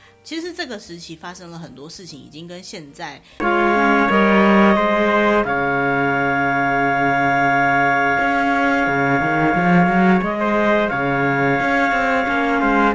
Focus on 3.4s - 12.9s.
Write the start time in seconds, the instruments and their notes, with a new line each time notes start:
3.40 cello G#3, clarinet F4 F5, trumpet C#5
3.74 clarinet C#4
4.09 cello G3, clarinet A#4 D#5
4.75 cello G#3, clarinet G#4, trumpet C5
5.43 cello C#3, trumpet C#5, clarinet F5
8.19 cello C#4
8.87 cello C#3
9.20 cello D#3
9.54 cello F3
9.86 cello F#3
10.21 cello G#3, clarinet D#5
10.39 trumpet C5
10.88 cello C#3, trumpet C#5, clarinet F5
11.60 cello C#4
11.91 cello C4
12.25 cello A#3, clarinet C#4
12.60 cello G#3, trumpet C5